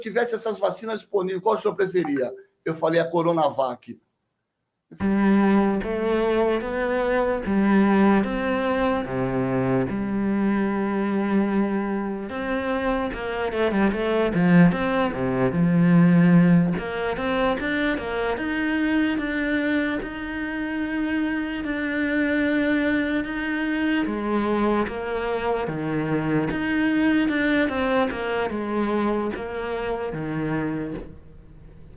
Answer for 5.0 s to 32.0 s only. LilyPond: \new Staff \with { instrumentName = "cello" } { \time 4/4 \tempo 4 = 74 g4 a4 b4 g4 | c'4 c4 g2~ | g4 c'4 ais8 a16 g16 a8 f8 | c'8 c8 f4. ais8 c'8 d'8 |
ais8 dis'4 d'4 dis'4.~ | dis'8 d'2 dis'4 gis8~ | gis8 ais4 dis4 dis'4 d'8 | c'8 ais8 gis4 ais4 dis4 | }